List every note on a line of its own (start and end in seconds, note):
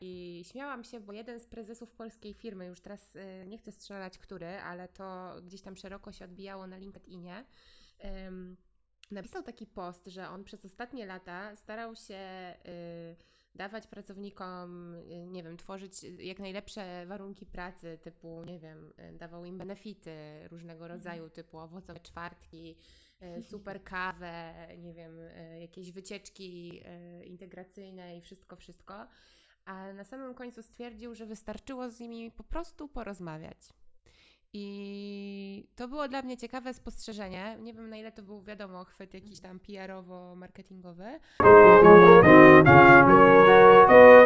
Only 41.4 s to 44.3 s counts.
41.40 41.63 G#3
41.40 41.82 D#4
41.40 42.22 G#4
41.40 41.83 C5
41.63 41.81 F#3
41.81 42.22 F3
41.81 42.02 G#3
41.81 42.22 C#5
42.03 42.23 A#3
42.22 42.63 D#3
42.22 42.64 C4
42.22 42.64 F#4
42.22 42.63 D#5
42.64 43.05 C#3
42.64 43.46 C#4
42.64 43.05 F4
42.64 43.05 F5
43.05 43.87 F#3
43.05 43.88 A#4
43.05 43.87 C#5
43.46 44.25 F#4
43.87 44.25 B3
43.87 44.25 B4
43.87 44.25 D#5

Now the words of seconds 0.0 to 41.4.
I śmiałam się, bo jeden z prezesów polskiej firmy, już teraz e, nie chcę strzelać który, ale to gdzieś tam szeroko się odbijało na LinkedInie. napisał taki post, że on przez ostatnie lata starał się y, dawać pracownikom, y, nie wiem, tworzyć jak najlepsze warunki pracy, typu, nie wiem, y, dawał im benefity różnego rodzaju, typu owocowe czwartki, y, super kawę, nie wiem, y, jakieś wycieczki y, integracyjne i wszystko, wszystko. A na samym końcu stwierdził, że wystarczyło z nimi po prostu porozmawiać. I to było dla mnie ciekawe spostrzeżenie. Nie wiem, na ile to był, wiadomo, chwyt jakiś tam PR-owo-marketingowy,